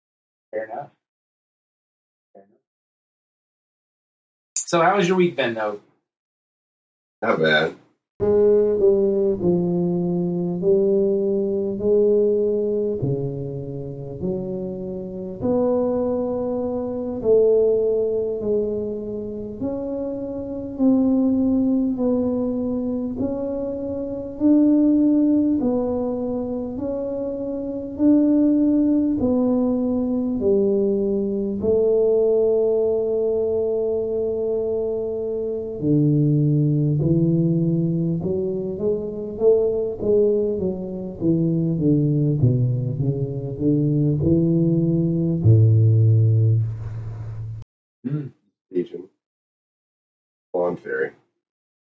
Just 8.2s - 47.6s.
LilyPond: \new Staff \with { instrumentName = "tuba" } { \time 4/4 \tempo 4 = 50 gis8 g8 f4 g4 gis4 | cis4 fis4 b4. a8~ | a8 gis4 cis'4 c'4 b8~ | b8 cis'4 d'4 b4 cis'8~ |
cis'8 d'4 b4 g4 a8~ | a2. d4 | e4 fis8 gis8 a8 gis8 fis8 e8 | d8 b,8 cis8 d8 e4 a,4 | }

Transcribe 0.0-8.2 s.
Fair enough. Fair enough. So, how has your week been, though? Not bad.